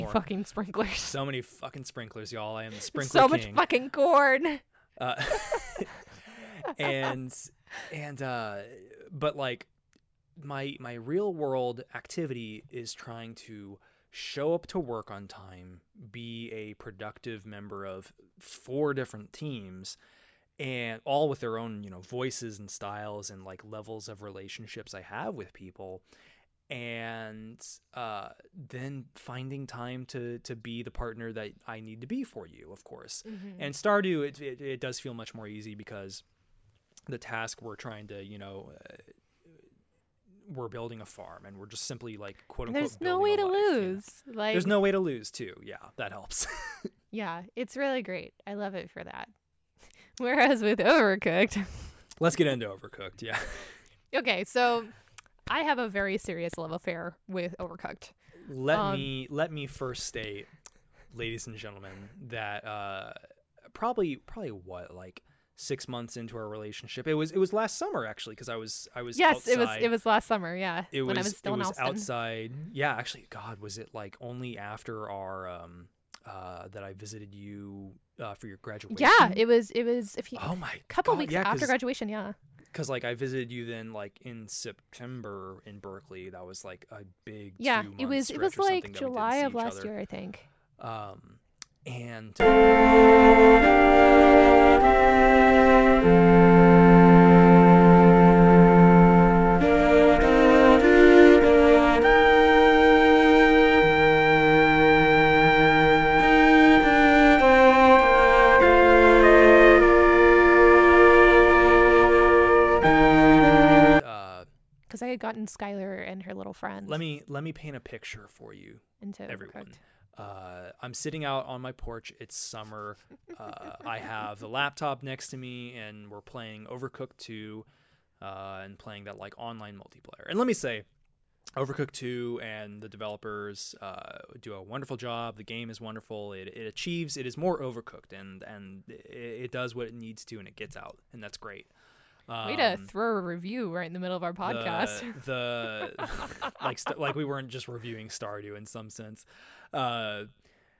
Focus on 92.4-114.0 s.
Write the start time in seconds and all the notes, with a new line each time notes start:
92.40 A3 C4 A4 F5
93.61 A#3 D4 G4
94.80 C4 E5
96.00 F3 A4 F5
99.59 A#3 D4 A#4
100.21 C4 D#4
100.80 D4 F4
101.41 A#3 D4
102.01 D#4 G5
103.82 D#3
106.19 D#4
106.83 D4
107.40 C4 C5
108.00 A#3
108.60 A3 F4 F5
109.22 D#5
109.79 A#3 A#4 D5
112.81 D#3 D#4 G5
113.41 D4